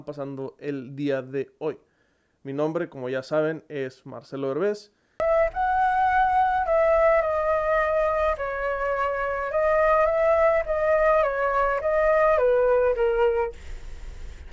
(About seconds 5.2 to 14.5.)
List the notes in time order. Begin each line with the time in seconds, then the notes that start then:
5.20 E5
5.53 F#5
6.66 E5
7.21 D#5
8.37 C#5
9.51 D#5
10.05 E5
10.65 D#5
11.23 C#5
11.81 D#5
12.37 B4
12.95 A#4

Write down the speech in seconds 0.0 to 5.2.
pasando el día de hoy. Mi nombre, como ya saben, es Marcelo Herbés